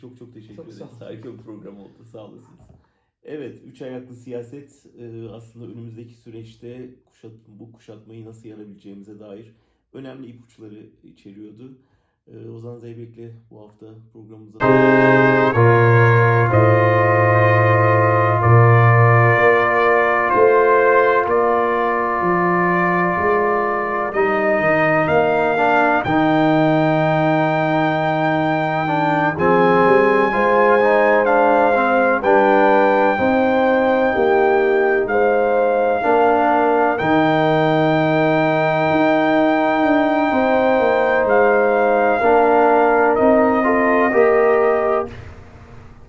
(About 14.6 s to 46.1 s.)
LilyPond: <<
  \new Staff \with { instrumentName = "trumpet" } { \time 4/4 \tempo 4 = 63 c''4 cis''4 dis''2 | d''2 c''4 d''4~ | d''2 dis''4 f''4 | g''2.~ g''8 gis''8~ |
gis''4. f''4 g''4.~ | g''4. f''2 g''8~ | g''1 | f''2 dis''2 | }
  \new Staff \with { instrumentName = "horn" } { \time 4/4 gis'4 ais'4 c''2 | ais'2 c''4 ais'4~ | ais'1~ | ais'2.~ ais'8 gis'8~ |
gis'8 c''2 b'4 c''8~ | c''8 g'4 c''4 ais'4.~ | ais'2. c''4~ | c''4 ais'4. a'8 ais'4 | }
  \new Staff \with { instrumentName = "trombone" } { \time 4/4 dis'4 f'2.~ | f'1~ | f'2 dis'4. d'8 | dis'2. d'8 c'8~ |
c'8 f'8 dis'8 d'8 c'8 d'4 dis'8~ | dis'2~ dis'8 d'4 dis'8~ | dis'1~ | dis'4 d'4 dis'8 f'8 g'4 | }
  \new Staff \with { instrumentName = "tuba" } { \time 4/4 c4 ais,4 a,2 | ais,4 ais4 a4 ais4 | f4 gis4 g8 dis8 ais4 | dis2.~ dis8 f8 |
g8 gis2 g4 c'8~ | c'8 ais4 gis4 ais4 dis8~ | dis4. dis'4 d'8 c'8 ais8 | gis4 ais4 c'4 ais4 | }
>>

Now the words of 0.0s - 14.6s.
Çok çok teşekkür Çok sağ ederiz. Harika bir program oldu. Sağ olasınız. Evet, üç ayaklı siyaset e, aslında önümüzdeki süreçte kuşat, bu kuşatmayı nasıl yarabileceğimize dair önemli ipuçları içeriyordu. E, Ozan Zeybek'le bu hafta programımıza